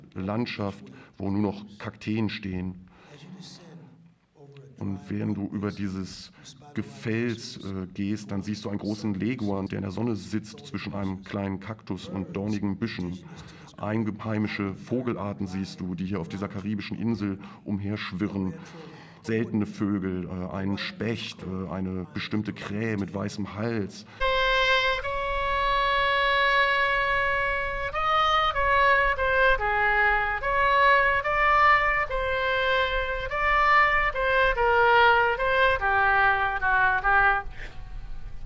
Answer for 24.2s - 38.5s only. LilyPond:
\new Staff \with { instrumentName = "oboe" } { \time 4/4 \tempo 4 = 145 c''2 cis''2~ | cis''1~ | cis''4 dis''4. cis''4. | c''4 gis'2 cis''4~ |
cis''4 d''2 c''4~ | c''2 d''2 | c''4 ais'2 c''4 | g'2 fis'4 g'4 | }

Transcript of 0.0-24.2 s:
Landschaft, wo nur noch Kakteen stehen. Und während du über dieses Gefels äh, gehst, dann siehst du einen großen Leguan, der in der Sonne sitzt zwischen einem kleinen Kaktus und dornigen Büschen. Eingeheimische Vogelarten siehst du, die hier auf dieser karibischen Insel umherschwirren. Seltene Vögel, äh, einen Specht, äh, eine bestimmte Krähe mit weißem Hals